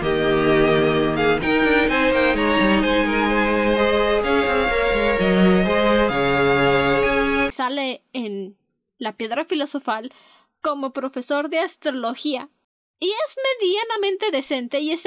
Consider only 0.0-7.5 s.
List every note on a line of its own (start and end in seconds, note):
0.00 1.42 D#3
0.00 1.41 A#3
0.00 1.16 G4
0.00 1.16 D#5
1.16 1.39 G#4
1.16 1.39 F5
1.41 3.75 D#4
1.41 1.64 D#4
1.41 1.89 A#4
1.41 1.88 G5
1.64 1.88 D4
1.88 2.11 C4
1.88 2.35 C5
1.88 2.12 G#5
2.11 2.33 A#3
2.11 2.36 G5
2.33 2.57 G#3
2.33 2.81 C#5
2.33 2.81 A#5
2.60 2.82 G3
2.81 4.23 G#3
2.81 3.05 C5
2.81 3.75 G#5
3.06 3.28 A#4
3.28 4.22 C5
3.75 4.69 G#4
3.75 4.22 D#5
4.23 4.46 C#4
4.23 5.64 C#5
4.23 5.17 F5
4.47 4.68 C4
4.68 4.91 A#3
4.68 5.64 A#4
4.92 5.16 G#3
5.19 5.66 F#3
5.19 6.08 D#5
5.64 6.09 G#3
5.64 7.50 G#4
5.64 6.11 C5
6.08 7.03 C#3
6.08 7.50 C#5
6.08 7.02 F5
7.02 7.50 C#4
7.02 7.49 G#5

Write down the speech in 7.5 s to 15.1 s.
sale en la piedra filosofal como profesor de astrología y es medianamente decente y es